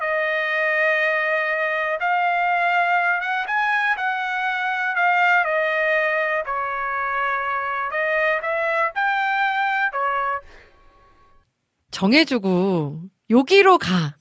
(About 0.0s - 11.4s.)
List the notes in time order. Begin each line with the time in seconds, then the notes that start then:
0.00 D#5
2.00 F5
3.21 F#5
3.47 G#5
3.97 F#5
4.95 F5
5.44 D#5
6.45 C#5
7.90 D#5
8.42 E5
8.95 G5
9.92 C#5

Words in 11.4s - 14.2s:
정해주고 여기로 가.